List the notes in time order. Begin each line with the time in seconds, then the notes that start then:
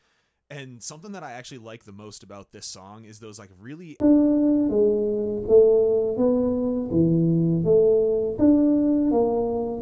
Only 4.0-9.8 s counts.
4.00 D4
4.69 G#3
5.47 A3
6.17 B3
6.91 E3
7.64 A3
8.38 D4
9.11 A#3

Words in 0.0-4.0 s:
And something that I actually like the most about this song is those like really,